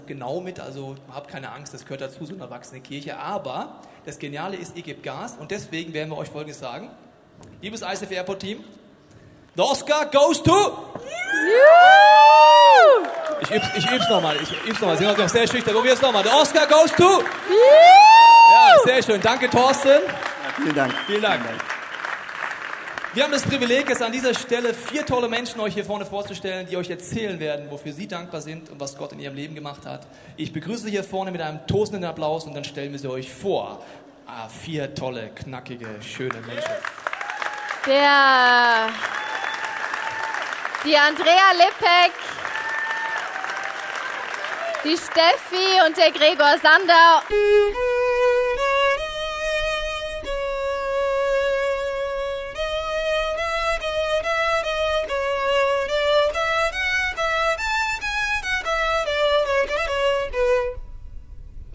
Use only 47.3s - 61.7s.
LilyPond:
\new Staff \with { instrumentName = "violin" } { \time 4/4 \tempo 4 = 143 gis'4 b'2 cis''4 | dis''2. cis''4~ | cis''1~ | cis''8 dis''2 e''4 dis''8~ |
dis''8 e''4 dis''4 cis''4.~ | cis''8 d''4 e''4 fis''4 e''8~ | e''8 a''4 gis''4 fis''8 e''4 | d''4 cis''8 d''16 e''16 cis''4 b'4 | }